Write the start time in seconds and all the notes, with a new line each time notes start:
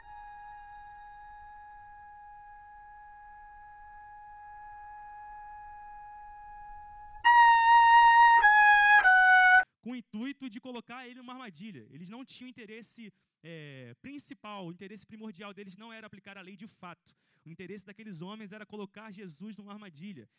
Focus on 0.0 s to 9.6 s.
0.00 G#5
7.24 A#5
8.42 G#5
9.03 F#5